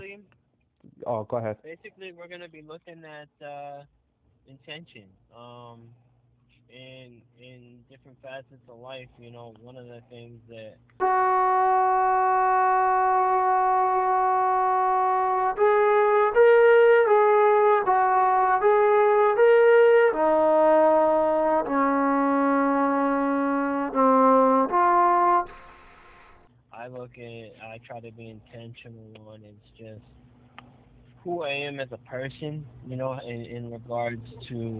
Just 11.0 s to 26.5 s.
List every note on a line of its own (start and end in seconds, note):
11.00 15.56 F#4
15.57 16.33 G#4
16.34 17.06 A#4
17.06 17.82 G#4
17.86 18.61 F#4
18.61 19.36 G#4
19.36 20.12 A#4
20.13 21.65 D#4
21.65 23.93 C#4
23.93 24.68 C4
24.70 25.45 F4